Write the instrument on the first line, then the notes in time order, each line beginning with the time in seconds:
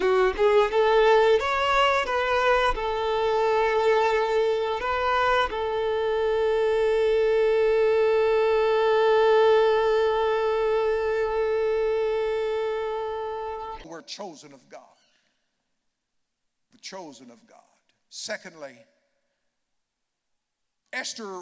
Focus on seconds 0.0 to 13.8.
violin
0.00 F#4
0.36 G#4
0.71 A4
1.39 C#5
2.05 B4
2.74 A4
4.80 B4
5.50 A4